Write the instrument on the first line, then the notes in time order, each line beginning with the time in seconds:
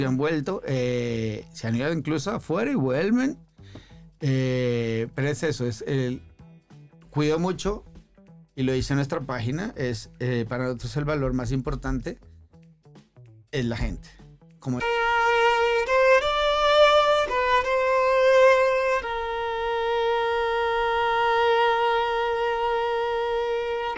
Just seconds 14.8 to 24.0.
violin
14.80 A#4
15.86 C5
16.21 D5
17.29 B4
17.64 C5
19.02 A#4